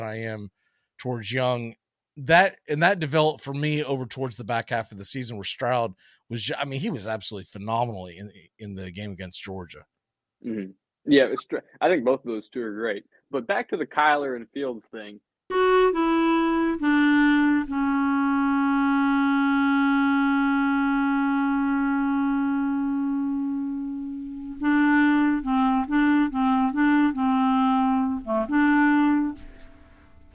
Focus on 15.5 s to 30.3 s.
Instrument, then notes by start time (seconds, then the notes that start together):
clarinet
15.50 F#4
15.92 E4
16.79 D4
17.67 C#4
24.60 D4
25.42 C4
25.87 D4
26.30 C4
26.72 D4
27.13 C4
28.24 A3
28.48 D4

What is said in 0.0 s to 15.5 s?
I am towards Young. That and that developed for me over towards the back half of the season where Stroud was. I mean, he was absolutely phenomenally in in the game against Georgia. Mhm. Yeah, tr- I think both of those two are great. But back to the Kyler and Fields thing.